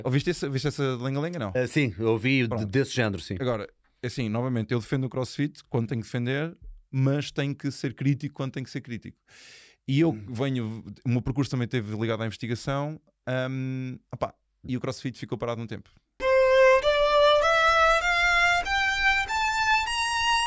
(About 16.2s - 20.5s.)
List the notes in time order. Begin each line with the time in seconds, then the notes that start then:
16.20 C5
16.82 D5
17.41 E5
18.01 F5
18.65 G5
19.28 A5
19.86 A#5